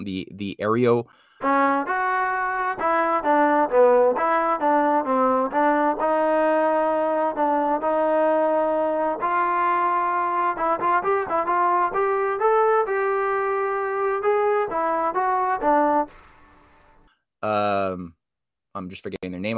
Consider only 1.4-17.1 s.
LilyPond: \new Staff \with { instrumentName = "trombone" } { \time 4/4 \tempo 4 = 131 cis'4 fis'2 e'4 | d'4 b4 e'4 d'4 | c'4 d'4 dis'2~ | dis'4 d'4 dis'2~ |
dis'4 f'2. | e'8 f'8 g'8 e'8 f'4 g'4 | a'4 g'2. | gis'4 e'4 fis'4 d'4 | }